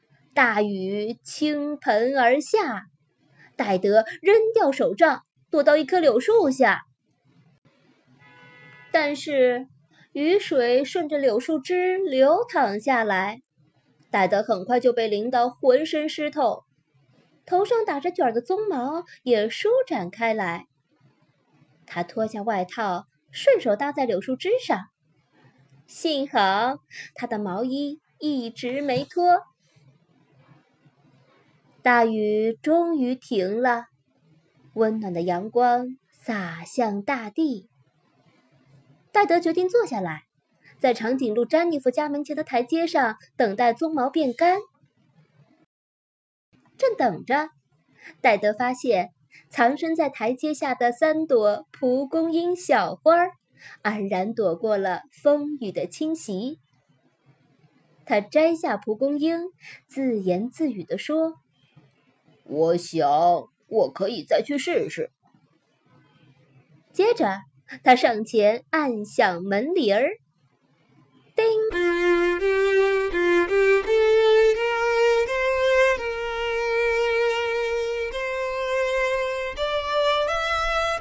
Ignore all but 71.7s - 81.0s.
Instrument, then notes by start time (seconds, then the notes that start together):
violin
71.72 F4
72.39 G4
73.12 F4
73.48 G4
73.86 A4
74.54 A#4
75.26 C5
75.97 A#4
78.12 C5
79.56 D5
80.28 E5